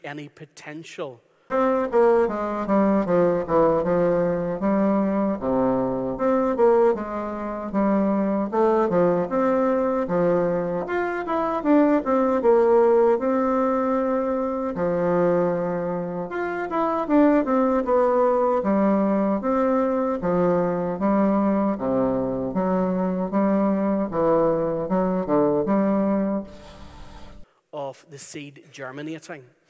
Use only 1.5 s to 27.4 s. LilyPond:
\new Staff \with { instrumentName = "bassoon" } { \time 4/4 \tempo 4 = 77 c'8 ais8 gis8 g8 f8 e8 f4 | g4 c4 c'8 ais8 gis4 | g4 a8 f8 c'4 f4 | f'8 e'8 d'8 c'8 ais4 c'4~ |
c'4 f2 f'8 e'8 | d'8 c'8 b4 g4 c'4 | f4 g4 c4 fis4 | g4 e4 fis8 d8 g4 | }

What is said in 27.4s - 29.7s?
of the seed germinating.